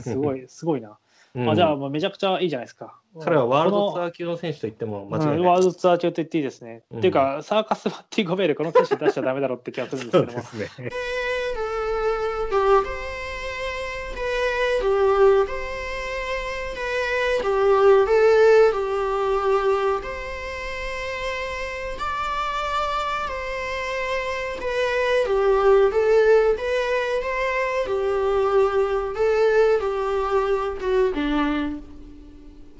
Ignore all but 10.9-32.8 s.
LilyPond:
\new Staff \with { instrumentName = "viola" } { \time 4/4 \tempo 4 = 92 b'4 a'4. g'8 c''4~ | c''4 b'4 g'4 c''4~ | c''4 b'4 g'4 a'4 | g'2 c''2~ |
c''4 d''2 c''4~ | c''4 b'4 g'4 a'4 | b'4 c''4 g'2 | a'4 g'4. fis'8 d'4 | }